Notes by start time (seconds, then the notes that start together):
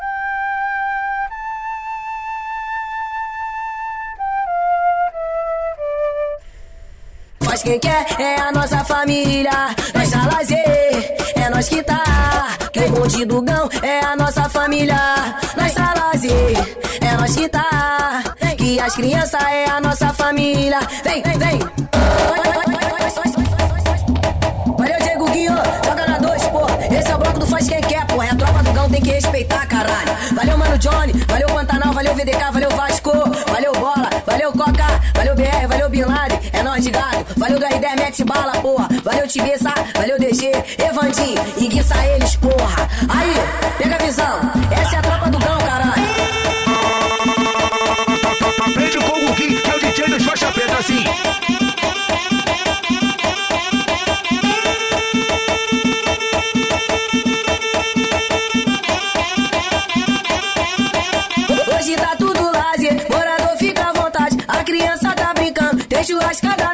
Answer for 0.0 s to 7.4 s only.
0.00 G5
1.29 A5
4.17 G5
4.46 F5
5.12 E5
5.76 D5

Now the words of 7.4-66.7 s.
faz quem quer é a nossa família. Nós tá lazer, é nós que tá. Que o bonde do gão é a nossa família. Nós tá lazer, é nós que tá. Que as crianças é a nossa família. Vem, vem, vem. Que respeitar, caralho. Valeu, mano Johnny, valeu Pantanal, valeu VDK, valeu Vasco, valeu Bola, valeu Coca, valeu BR, valeu Bin Laden, é nóis de gado. Valeu do R10, mete bala, porra. Valeu Tibiça, valeu DG, Evandinho, enguiça eles, porra. Aí, pega a visão, essa é a tropa do gão, caralho. Churrascada